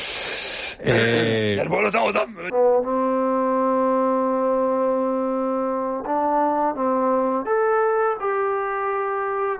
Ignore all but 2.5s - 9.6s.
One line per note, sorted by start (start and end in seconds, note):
2.50 2.82 B3
2.82 6.04 C4
6.05 6.75 D4
6.75 7.45 C4
7.45 8.17 A4
8.19 9.59 G4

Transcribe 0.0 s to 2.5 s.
Eh, El pueblo está votando.